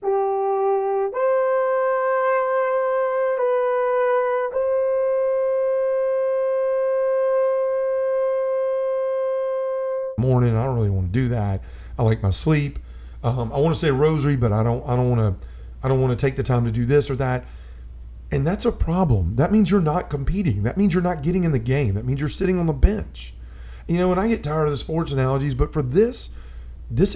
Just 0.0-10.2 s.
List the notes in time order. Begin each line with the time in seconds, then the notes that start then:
0.02 G4
1.13 C5
3.38 B4
4.52 C5